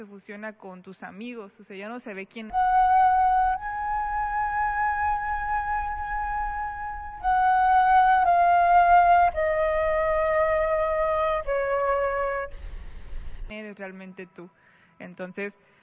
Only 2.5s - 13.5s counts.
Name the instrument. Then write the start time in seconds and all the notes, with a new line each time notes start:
flute
2.50 F#5
3.55 G#5
7.20 F#5
8.25 F5
9.33 D#5
11.45 C#5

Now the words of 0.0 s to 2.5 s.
fusiona con tus amigos, o sea, ya no se ve quién